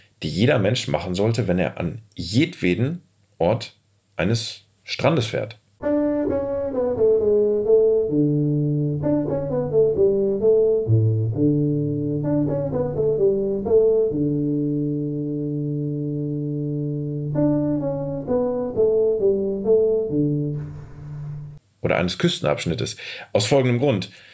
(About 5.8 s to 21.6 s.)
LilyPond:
\new Staff \with { instrumentName = "tuba" } { \time 4/4 \tempo 4 = 130 d'4 cis'4 b8 a8 gis4 | a4 d2 d'8 cis'8 | b8 a8 g4 a4 a,4 | d2 d'8 cis'8 b8 a8 |
g4 a4 d2~ | d1~ | d4 d'4 cis'4 b4 | a4 g4 a4 d4 | }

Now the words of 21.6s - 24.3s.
oder eines Küstenabschnittes. Aus folgendem Grund,